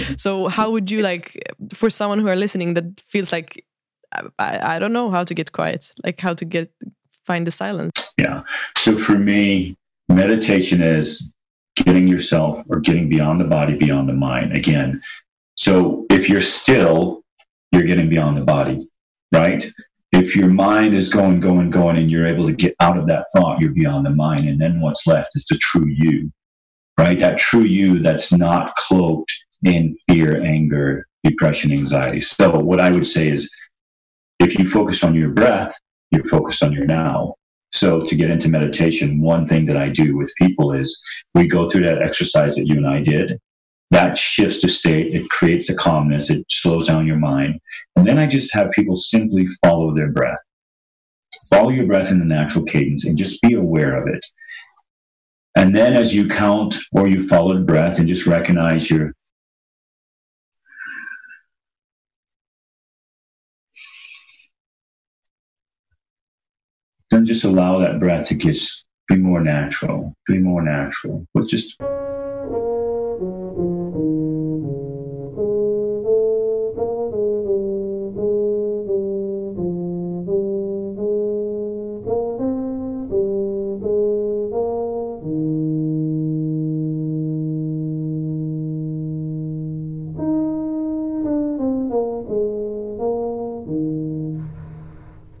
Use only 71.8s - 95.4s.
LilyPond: \new Staff \with { instrumentName = "tuba" } { \time 4/4 \tempo 4 = 85 cis'4 ais4 fis8 f8 dis4 | cis4 gis4 a4 ais8 gis8 | g4 gis4 g4 f4 | g4 gis4. ais8 c'4 |
g4 gis4 ais4 dis4~ | dis1~ | dis2 dis'4. d'8 | c'8 ais8 gis4 ais4 dis4 | }